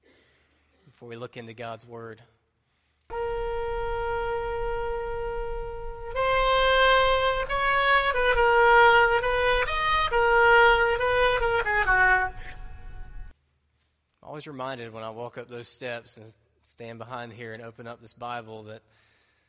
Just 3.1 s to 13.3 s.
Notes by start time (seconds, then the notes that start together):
3.10 A#4
6.14 C5
7.48 C#5
8.14 B4
8.35 A#4
9.21 B4
9.66 D#5
10.11 A#4
10.99 B4
11.40 A#4
11.64 G#4
11.85 F#4